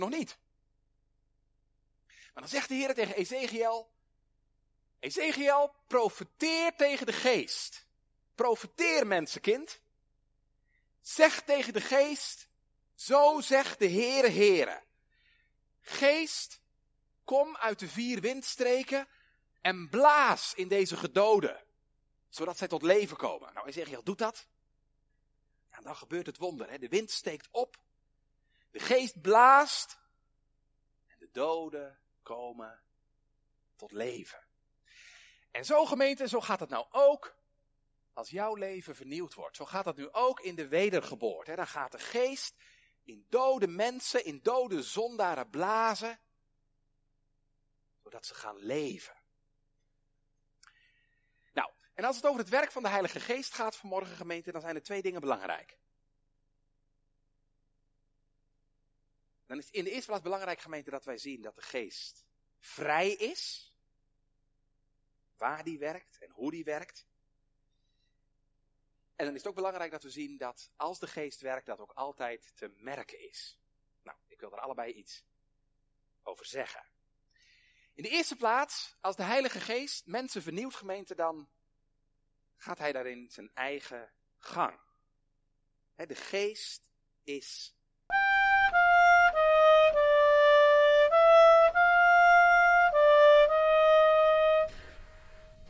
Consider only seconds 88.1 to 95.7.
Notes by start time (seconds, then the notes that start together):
88.10 G5
88.72 F5
89.32 D#5
89.92 D5
91.09 E5
91.73 F5
92.91 D5
93.48 D#5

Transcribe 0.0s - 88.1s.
nog niet. Maar dan zegt de Heer tegen Ezekiel, Ezekiel, profeteer tegen de geest. Profeteer mensenkind. Zeg tegen de geest, zo zegt de Heere Heere. Geest, kom uit de vier windstreken en blaas in deze gedoden, zodat zij tot leven komen. Nou, Ezekiel doet dat. En dan gebeurt het wonder. Hè? De wind steekt op de geest blaast en de doden komen tot leven. En zo gemeente, zo gaat het nou ook als jouw leven vernieuwd wordt. Zo gaat dat nu ook in de wedergeboorte. Dan gaat de geest in dode mensen, in dode zondaren blazen, zodat ze gaan leven. En als het over het werk van de Heilige Geest gaat vanmorgen gemeente, dan zijn er twee dingen belangrijk. Dan is in de eerste plaats belangrijk, gemeente, dat wij zien dat de geest vrij is. Waar die werkt en hoe die werkt. En dan is het ook belangrijk dat we zien dat als de geest werkt, dat ook altijd te merken is. Nou, ik wil er allebei iets over zeggen. In de eerste plaats, als de Heilige Geest mensen vernieuwt, gemeente, dan gaat hij daarin zijn eigen gang. De geest is